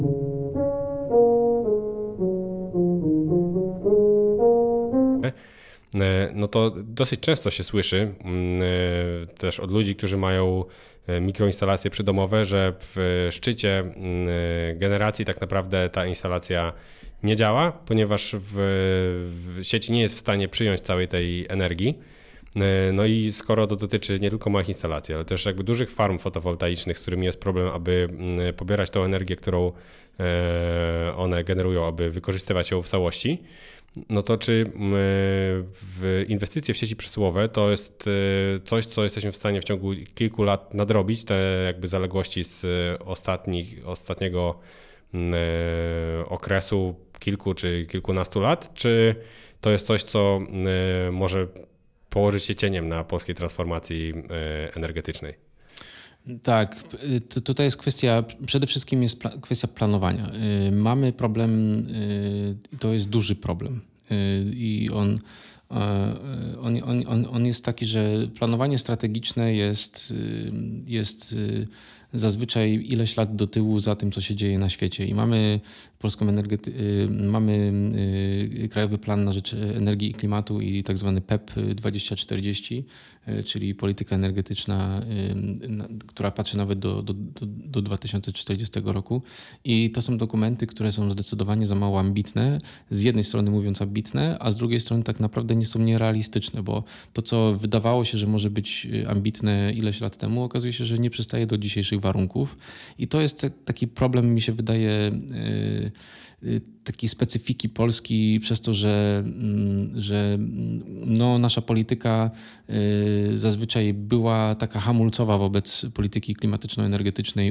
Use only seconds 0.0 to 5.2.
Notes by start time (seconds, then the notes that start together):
0.00 C#3
0.54 C#4
1.10 A#3
1.63 G#3
2.18 F#3
2.73 F3
3.00 D#3
3.29 F3
3.53 F#3
3.84 G#3
4.38 A#3
4.91 C4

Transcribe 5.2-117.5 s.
e, no to dosyć często się słyszy mm, też od ludzi, którzy mają mikroinstalacje przydomowe, że w szczycie generacji tak naprawdę ta instalacja nie działa, ponieważ w, w sieć nie jest w stanie przyjąć całej tej energii. E, no i skoro to dotyczy nie tylko małych instalacji, ale też jakby dużych farm fotowoltaicznych, z którymi jest problem, aby mm, pobierać tą energię, którą e, one generują, aby wykorzystywać ją w całości, no to czy w inwestycje w sieci przesyłowe to jest e, coś, co jesteśmy w stanie w ciągu kilku lat nadrobić, te jakby zaległości z ostatnich, ostatniego mm, okresu kilku czy kilkunastu lat, czy to jest coś, co może położyć się cieniem na polskiej transformacji energetycznej. Tak, to, tutaj jest kwestia, przede wszystkim jest pla, kwestia planowania. E, mamy problem, i to jest duży problem. I on, on, on, on jest taki, że planowanie strategiczne jest, jest zazwyczaj ileś lat do tyłu za tym, co się dzieje na świecie. I mamy polską energety- y, mamy y, Krajowy Plan na rzecz Energii i Klimatu i tak zwany PEP 2040, y, czyli polityka energetyczna, która patrzy nawet do, do, do 2040 roku. I to są dokumenty, które są zdecydowanie za mało ambitne. Z jednej strony mówiąc ambitne, a z drugiej strony tak naprawdę nie są nierealistyczne, bo to, co wydawało się, że może być ambitne ileś lat temu, okazuje się, że nie przystaje do dzisiejszych warunków. I to jest taki problem, mi się wydaje, y, y, takiej specyfiki Polski przez to, że, mm, że mm, no, nasza polityka y, zazwyczaj była taka hamulcowa wobec polityki klimatyczno-energetycznej